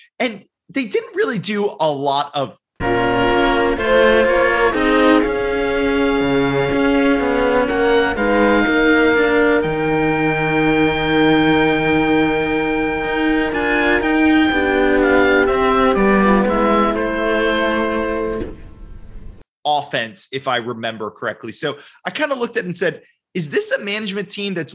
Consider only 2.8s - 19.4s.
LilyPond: <<
  \new Staff \with { instrumentName = "oboe" } { \time 4/4 \tempo 4 = 123 ais'2 c''4 cis''4 | dis''4 f''2.~ | f''2 fis''4 f''4~ | f''2 g''2~ |
g''1~ | g''2 gis''4 g''4~ | g''4 f''4 e''4 d''4 | e''4 c''2. | }
  \new Staff \with { instrumentName = "horn" } { \time 4/4 f'2 c''4. ais'8 | gis'1~ | gis'2 ais'4 b'4 | ais'1~ |
ais'1~ | ais'1 | g'2.~ g'8 f'8 | e'1 | }
  \new Staff \with { instrumentName = "cello" } { \time 4/4 cis'2 f'2 | dis'4 cis'2.~ | cis'2. dis'4~ | dis'4 d'4 dis'2~ |
dis'1~ | dis'2 f'4 dis'4 | d'2 c'4 b4~ | b4 a2. | }
  \new Staff \with { instrumentName = "cello" } { \time 4/4 ais,4 ais4 a4 ais4 | c'4 cis'2 cis4 | cis'4 b4 ais4 gis4 | ais2 dis2~ |
dis1~ | dis4 dis'4 d'4 dis'4 | b2 c'4 g4 | gis4 a2. | }
>>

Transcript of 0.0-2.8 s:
and they didn't really do a lot of